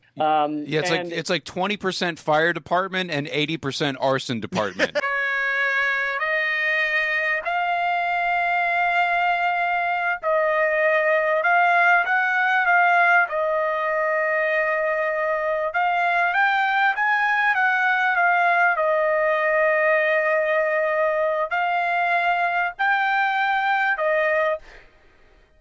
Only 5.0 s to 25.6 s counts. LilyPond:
\new Staff \with { instrumentName = "trumpet" } { \time 4/4 \tempo 4 = 98 cis''2 dis''2 | f''1~ | f''8 dis''2 f''4 fis''8~ | fis''8 f''4 dis''2~ dis''8~ |
dis''4. f''4 g''4 gis''8~ | gis''8 fis''4 f''4 dis''4.~ | dis''2. f''4~ | f''4 g''2 dis''4 | }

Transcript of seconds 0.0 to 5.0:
Um, Yeah, it's like it's like twenty percent fire department and eighty percent arson department